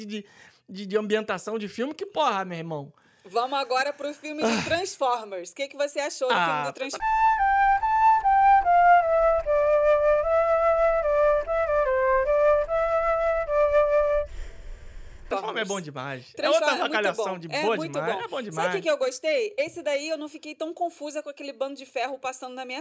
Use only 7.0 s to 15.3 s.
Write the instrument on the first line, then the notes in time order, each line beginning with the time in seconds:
flute
7.00 A5
7.38 G5
7.81 A5
8.22 G5
8.63 F5
9.01 E5
9.45 D5
10.22 E5
11.02 D5
11.46 E5
11.67 D5
11.85 C5
12.25 D5
12.67 E5
13.46 D5